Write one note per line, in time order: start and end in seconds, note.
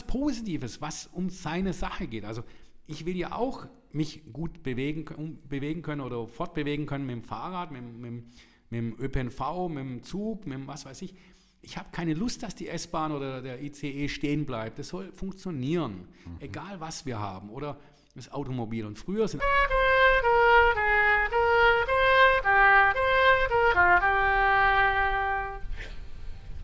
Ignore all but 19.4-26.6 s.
19.40 19.67 C#5
19.69 20.22 C5
20.22 20.74 A#4
20.74 21.28 G#4
21.31 21.85 A#4
21.87 22.41 C5
22.43 22.94 G4
22.94 23.48 C5
23.49 23.74 A#4
23.74 24.00 F4
24.00 25.62 G4